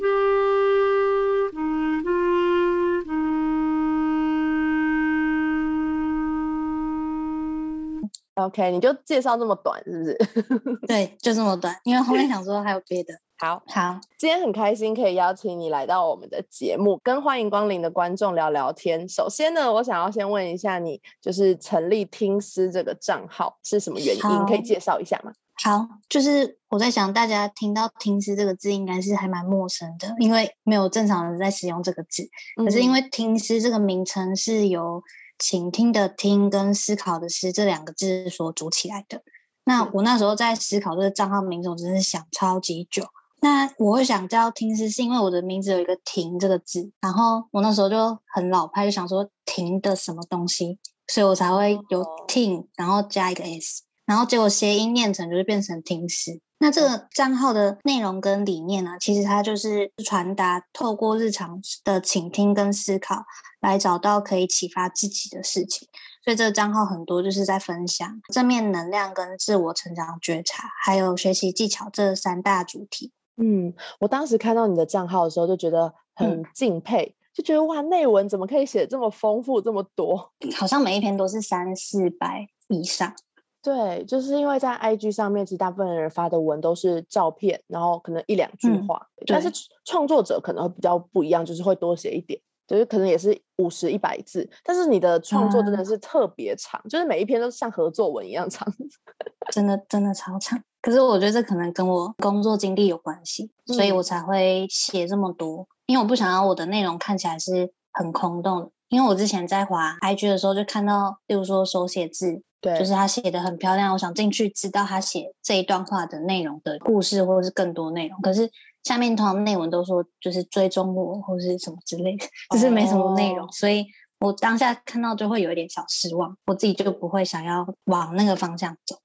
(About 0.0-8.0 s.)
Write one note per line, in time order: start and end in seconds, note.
0.00 1.50 G4
1.52 2.02 D#4
2.02 3.02 F4
3.04 8.03 D#4